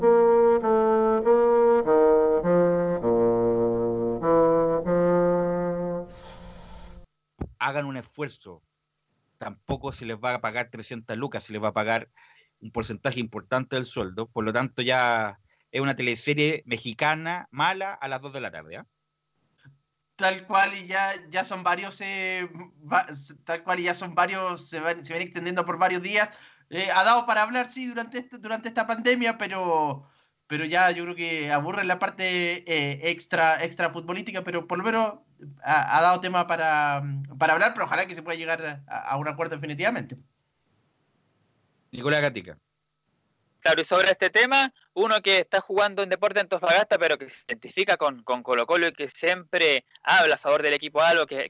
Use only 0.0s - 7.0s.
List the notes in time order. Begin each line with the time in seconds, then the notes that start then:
0.00 A#3
0.61 A3
1.24 A#3
1.84 D#3
2.42 F3
3.00 A#2
4.20 E3
4.85 F3